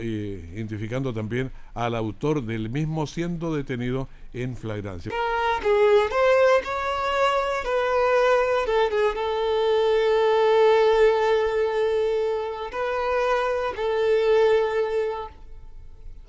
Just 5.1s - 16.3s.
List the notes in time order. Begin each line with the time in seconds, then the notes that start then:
5.10 A#4
5.63 G#4
6.11 C5
6.64 C#5
7.64 B4
8.65 A4
8.90 G#4
9.15 A4
12.71 B4
13.76 A4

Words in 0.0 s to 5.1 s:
e identificando también al autor del mismo siendo detenido en flagrancia.